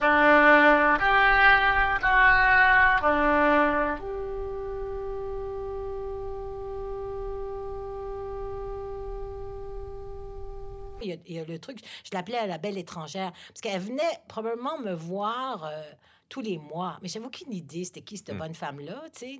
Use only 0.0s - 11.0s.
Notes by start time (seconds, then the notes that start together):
0.00 D4
0.99 G4
2.01 F#4
3.00 D4
4.00 G4